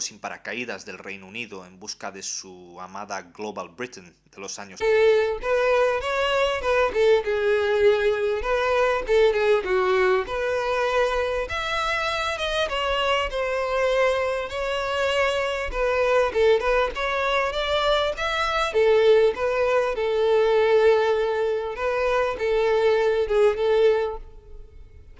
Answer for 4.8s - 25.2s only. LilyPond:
\new Staff \with { instrumentName = "violin" } { \time 4/4 \tempo 4 = 99 a'4 b'4 cis''4 b'8 a'8 | gis'2 b'4 a'8 gis'8 | fis'4 b'2 e''4~ | e''8 dis''8 cis''4 c''2 |
cis''2 b'4 a'8 b'8 | cis''4 d''4 e''4 a'4 | b'4 a'2. | b'4 a'4. gis'8 a'4 | }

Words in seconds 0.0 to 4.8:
sin paracaídas del Reino Unido en busca de su amada Global Britain de los años